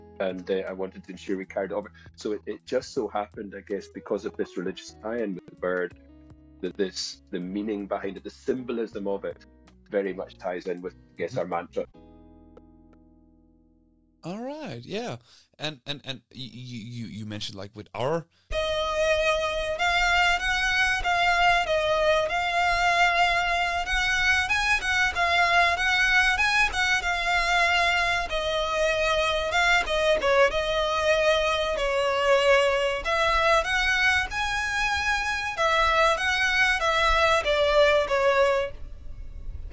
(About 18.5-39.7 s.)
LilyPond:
\new Staff \with { instrumentName = "violin" } { \time 4/4 \tempo 4 = 95 dis''2 f''4 fis''4 | f''4 dis''4 f''2~ | f''8 fis''4 gis''8 fis''8 f''4 fis''8~ | fis''8 gis''8 fis''8 f''2 dis''8~ |
dis''4. f''8 dis''8 cis''8 dis''4~ | dis''4 cis''2 e''4 | fis''4 gis''2 e''4 | fis''4 e''4 d''4 cis''4 | }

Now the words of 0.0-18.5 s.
And uh, I wanted to ensure we carried over. So it, it just so happened, I guess, because of this religious tie-in with the bird, that this the meaning behind it, the symbolism of it, very much ties in with, I guess, our mantra. All right, yeah, and and and you you you mentioned like with our